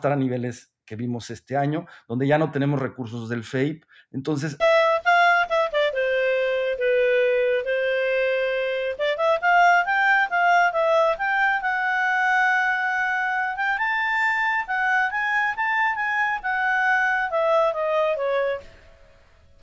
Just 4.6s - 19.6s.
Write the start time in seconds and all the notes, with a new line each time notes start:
4.60 E5
5.05 F5
5.49 E5
5.72 D5
5.93 C5
6.78 B4
7.64 C5
8.98 D5
9.17 E5
9.41 F5
9.85 G5
10.29 F5
10.72 E5
11.17 G5
11.61 F#5
13.56 G5
13.78 A5
14.67 F#5
15.10 G#5
15.55 A5
15.95 G#5
16.42 F#5
17.30 E5
17.73 D#5
18.16 C#5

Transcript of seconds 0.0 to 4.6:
estar a niveles que vimos este año, donde ya no tenemos recursos del FEIP. Entonces,